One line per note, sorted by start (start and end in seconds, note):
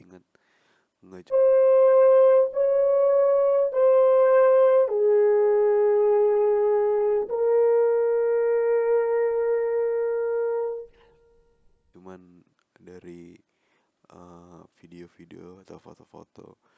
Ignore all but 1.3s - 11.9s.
1.30 2.50 C5
2.52 3.72 C#5
3.72 4.88 C5
4.88 7.28 G#4
7.29 10.89 A#4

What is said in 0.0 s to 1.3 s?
ingat. Nggak